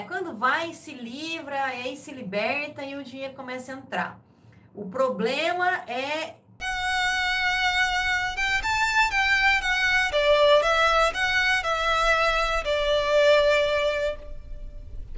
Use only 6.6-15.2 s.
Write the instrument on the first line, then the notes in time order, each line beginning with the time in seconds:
violin
6.60 F#5
8.36 G5
8.62 A5
9.10 G5
9.61 F#5
10.12 D5
10.62 E5
11.14 F#5
11.63 E5
12.64 D5